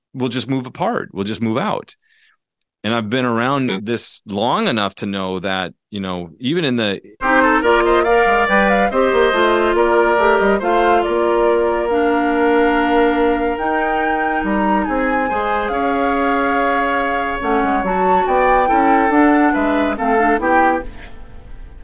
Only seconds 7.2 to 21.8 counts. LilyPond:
<<
  \new Staff \with { instrumentName = "flute" } { \time 4/4 \tempo 4 = 141 c''4 d''8 dis''8 f''4 g''8 f''8 | dis''2 d''4. dis''8 | f''4 d''2 f''4~ | f''2. g''4~ |
g''4 ais''4 gis''2 | f''1 | fis''4 a''4 g''2 | fis''4 e''4 f''4 g''4 | }
  \new Staff \with { instrumentName = "oboe" } { \time 4/4 g'8 a'8 ais'8 c''8 d''2 | c''2 ais'2 | c''4 ais'2.~ | ais'1~ |
ais'2 gis'4 c''4 | cis''1~ | cis''2 d''4 a'4~ | a'4 b'4 a'4 g'4 | }
  \new Staff \with { instrumentName = "clarinet" } { \time 4/4 dis'4 f'4 ais'4 b'4 | g'4 f'2 g'4 | f'2. d'4~ | d'2. dis'4~ |
dis'2. gis'4~ | gis'1 | cis'4 fis'2 e'4 | d'2 c'8 d'8 e'4 | }
  \new Staff \with { instrumentName = "bassoon" } { \time 4/4 c'4 ais4. gis8 g4 | c'8 ais8 a4 ais4 a8 g8 | a4 ais2.~ | ais2. dis'4~ |
dis'4 g4 c'4 gis4 | cis'1 | a8 gis8 fis4 b4 cis'4 | d'4 gis4 a4 b4 | }
>>